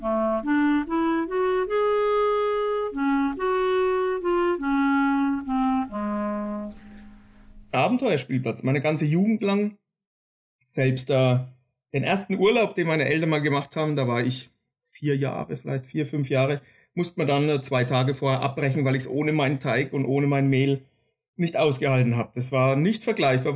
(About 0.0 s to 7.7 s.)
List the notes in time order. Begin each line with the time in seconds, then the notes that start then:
0.00 A3
0.43 D4
0.87 E4
1.27 F#4
1.66 G#4
2.92 C#4
3.36 F#4
4.21 F4
4.58 C#4
5.44 C4
5.88 G#3